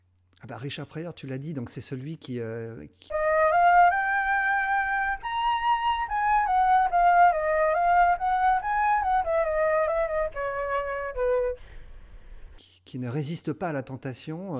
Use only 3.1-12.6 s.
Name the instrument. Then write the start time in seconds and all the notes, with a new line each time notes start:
flute
3.10 D#5
3.51 F5
3.90 G5
5.22 A#5
6.08 G#5
6.46 F#5
6.90 F5
7.32 D#5
7.74 F5
8.18 F#5
8.61 G#5
9.02 F#5
9.24 E5
9.44 D#5
9.87 E5
10.07 D#5
10.34 C#5
11.14 B4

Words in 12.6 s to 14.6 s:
qui, ne résiste pas à la tentation.